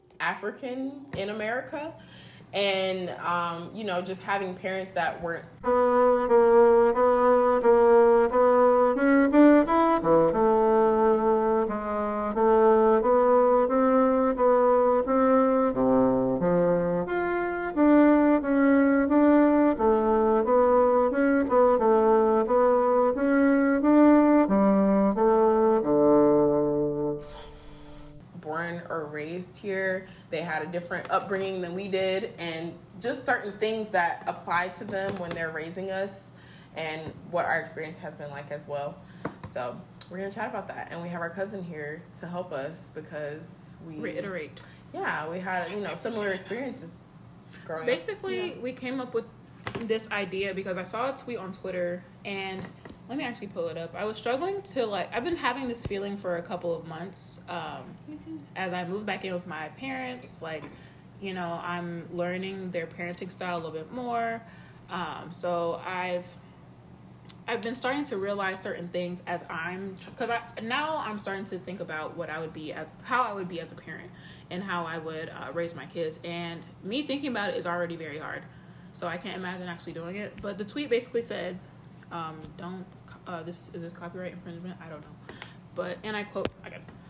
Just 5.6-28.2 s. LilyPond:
\new Staff \with { instrumentName = "bassoon" } { \time 4/4 \tempo 4 = 89 b4 ais4 b4 ais4 | b4 cis'8 d'8 e'8 e8 a4~ | a4 gis4 a4 b4 | c'4 b4 c'4 c4 |
f4 f'4 d'4 cis'4 | d'4 a4 b4 cis'8 b8 | a4 b4 cis'4 d'4 | g4 a4 d2 | }